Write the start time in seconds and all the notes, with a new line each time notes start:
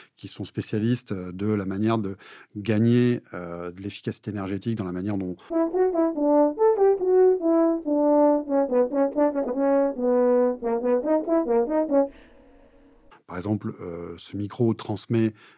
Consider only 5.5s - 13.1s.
5.50 E4
5.73 F#4
5.93 E4
6.15 D4
6.57 A4
6.76 G4
7.00 F#4
7.40 E4
7.85 D4
8.47 C#4
8.68 B3
8.90 C#4
9.15 D4
9.32 C#4
9.45 B3
9.52 C#4
9.96 B3
10.62 A#3
10.81 B3
11.03 D#4
11.26 E4
11.45 A#3
11.66 D#4
11.89 C#4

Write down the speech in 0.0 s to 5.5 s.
qui sont spécialistes euh, de la manière de gagner de l'efficacité énergétique dans la manière dont,